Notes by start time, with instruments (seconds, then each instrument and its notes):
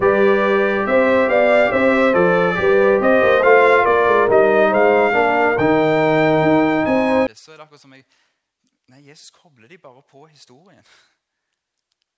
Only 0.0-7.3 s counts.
0.00 tuba G3, trombone G4, horn B4, trumpet D5
0.86 tuba C4, horn C5, trumpet E5
1.27 tuba B3, horn D5, trumpet F5
1.70 tuba C4, horn C5, trumpet E5
2.13 tuba F3, trombone A4, trumpet D5
2.55 tuba G3, trombone G4, horn B4
3.00 tuba C4, horn C5, trumpet D#5
3.22 tuba A#3
3.42 tuba A3, trombone F4, trumpet F5
3.82 tuba A#3, horn A#4, trumpet D5
4.07 tuba G#3
4.28 tuba G3, trombone D#4, trumpet D#5
4.69 tuba G#3, horn C5, trumpet F5
5.12 tuba A#3, trombone D4, horn A#4
5.57 tuba D#3, trombone D#4, trumpet G5
6.42 tuba D#4
6.85 tuba C4, horn C5, trumpet G#5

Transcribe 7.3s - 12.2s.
det, så er det akkurat som jeg Nei, Jesus kobler de bare på historien.